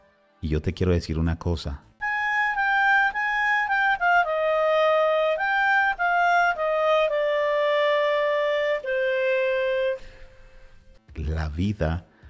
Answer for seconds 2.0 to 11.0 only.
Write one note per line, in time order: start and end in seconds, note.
2.00 2.55 G#5
2.55 3.12 G5
3.12 3.68 G#5
3.68 3.96 G5
3.99 4.24 F5
4.24 5.37 D#5
5.37 5.94 G5
5.98 6.55 F5
6.55 7.09 D#5
7.09 8.80 D5
8.83 9.97 C5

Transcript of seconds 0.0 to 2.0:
Y yo te quiero decir una cosa,